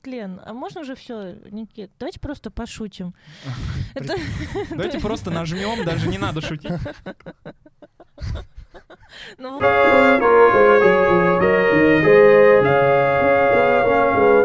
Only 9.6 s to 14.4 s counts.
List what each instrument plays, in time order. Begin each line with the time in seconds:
9.60 tuba C#4, trombone G#4, horn C#5, trumpet F5
9.90 tuba C4
10.20 tuba A#3, trombone F4, horn A#4, trumpet C#5
10.53 tuba G#3, horn C5
10.80 tuba F#3, trombone G#4, horn C#5
11.08 tuba F3
11.40 tuba F#3, trombone A#4, trumpet D#5
11.71 tuba D#3
12.02 tuba G#3, trombone G#4, horn C5
12.61 tuba C#3, horn C#5, trumpet F5
13.20 tuba C#4
13.52 tuba B3
13.83 tuba A#3, trombone C#4
14.15 tuba G#3, horn B4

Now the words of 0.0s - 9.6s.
тлен. А можно уже все, Никит? Давайте просто пошутим. Давайте просто нажмем, даже не надо шутить. Ну